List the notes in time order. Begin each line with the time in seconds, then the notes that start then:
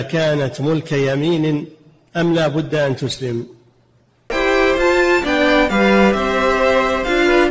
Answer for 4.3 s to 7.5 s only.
4.30 E4 G4 C5 G5
4.77 F4 A5
5.22 B3 D4 D5 G5
5.69 G3 G4 B4 F5
6.12 C4 C5 E5
7.03 D4 F4 F5
7.25 B4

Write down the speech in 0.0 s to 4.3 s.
كانت ملك يمين أم لا بد أن تسلم؟